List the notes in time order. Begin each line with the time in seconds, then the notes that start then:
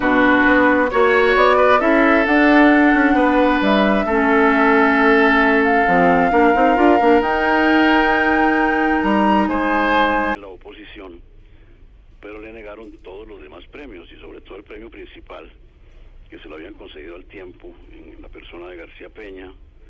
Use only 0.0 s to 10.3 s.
0.00 B2 D4 F#4 B4
0.46 B3
0.89 A#3 F#4 C#5
1.35 B3 D5
1.56 B4
1.79 C#4 E4 A4 E5
2.25 D4 F#5
2.94 C#4
3.14 B3 B4
3.61 G3 E5
4.04 A3 C#4 A4
5.63 F5
5.87 F3 C4
6.30 A#3 D4 A#4
6.54 C4 D#4
6.75 D4 F4
7.00 A#3 D4
7.20 D#4 G5
9.02 G3 A#5
9.48 G#3 C5 G#5